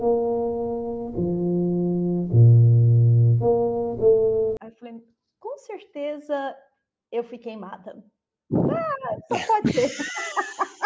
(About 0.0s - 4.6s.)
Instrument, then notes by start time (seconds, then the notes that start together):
tuba
0.00 A#3
1.16 F3
2.32 A#2
3.40 A#3
4.00 A3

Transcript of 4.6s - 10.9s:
Aí eu falei, com certeza eu fui queimada. Ah, só pode ser.